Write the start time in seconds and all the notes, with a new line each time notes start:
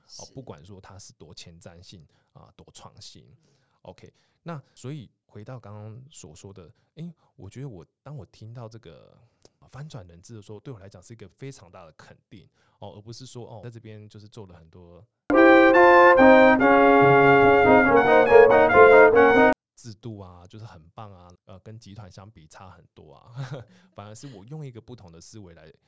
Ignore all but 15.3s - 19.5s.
15.30 E4 G4 C5 G5
15.73 F4 A5
16.16 C4 D#4 G5
16.58 C#4 G#4 F5
17.01 C#3
17.43 C#4
17.64 C4 D#4
17.84 A#3 C#4 A#4
17.95 F#5
18.06 D#4 C5
18.26 A3 A#3 C#5 G#5
18.49 A#3 D#4 F#5
18.68 A3 F4 C5 F5
18.91 D#4
19.10 A#3 C#4 A#4 F#5
19.33 C4 D#4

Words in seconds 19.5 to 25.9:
制度啊，就是很棒啊，呃，跟集团相比差很多啊，反而是我用一个不同的思维来